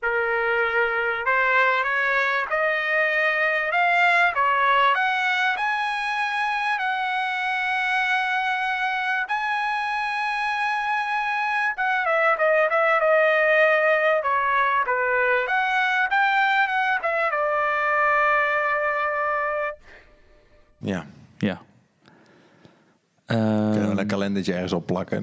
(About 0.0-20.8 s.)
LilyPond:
\new Staff \with { instrumentName = "trumpet" } { \time 4/4 \tempo 4 = 97 ais'2 c''4 cis''4 | dis''2 f''4 cis''4 | fis''4 gis''2 fis''4~ | fis''2. gis''4~ |
gis''2. fis''8 e''8 | dis''8 e''8 dis''2 cis''4 | b'4 fis''4 g''4 fis''8 e''8 | d''1 | }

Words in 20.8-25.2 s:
Ja. Ja. Kunnen we Ehm, een kalendertje ergens op plakken en